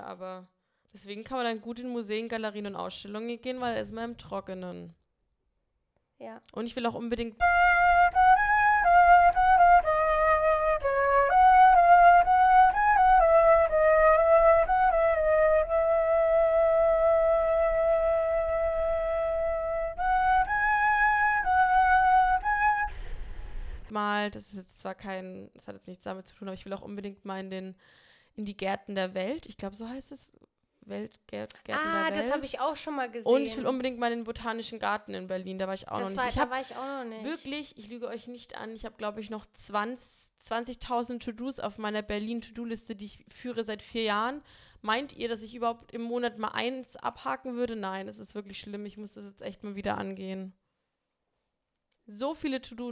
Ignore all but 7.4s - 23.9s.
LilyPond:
\new Staff \with { instrumentName = "flute" } { \time 4/4 \tempo 4 = 124 f''4. fis''8 gis''4 f''4 | fis''8 f''8 dis''2 cis''4 | fis''4 f''4 fis''4 gis''8 fis''8 | e''4 dis''4 e''4 fis''8 e''8 |
dis''4 e''2.~ | e''1~ | e''2 fis''4 gis''4~ | gis''4 fis''2 gis''4 | }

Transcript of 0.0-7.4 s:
Aber deswegen kann man dann gut in Museen, Galerien und Ausstellungen gehen, weil da ist man im Trockenen. Ja. Und ich will auch unbedingt